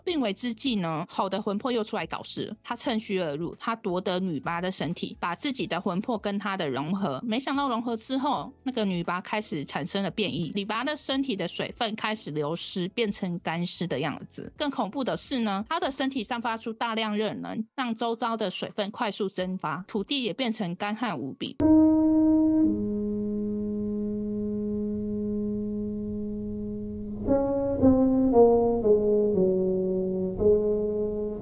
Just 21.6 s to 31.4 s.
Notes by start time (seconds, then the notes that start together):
21.60 D#4
22.63 G#3
27.27 C#4
27.80 C4
28.32 A#3
28.82 G#3
29.34 F#3
30.38 G#3